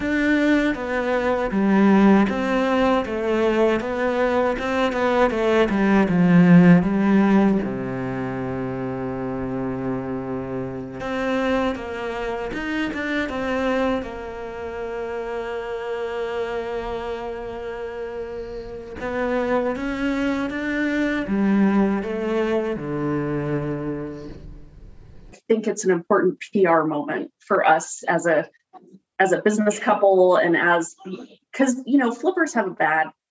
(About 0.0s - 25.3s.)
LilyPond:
\new Staff \with { instrumentName = "cello" } { \time 4/4 \tempo 4 = 79 d'4 b4 g4 c'4 | a4 b4 c'8 b8 a8 g8 | f4 g4 c2~ | c2~ c8 c'4 ais8~ |
ais8 dis'8 d'8 c'4 ais4.~ | ais1~ | ais4 b4 cis'4 d'4 | g4 a4 d2 | }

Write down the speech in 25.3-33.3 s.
think it's an important PR moment for us as a as a business couple and as because you know flippers have a bad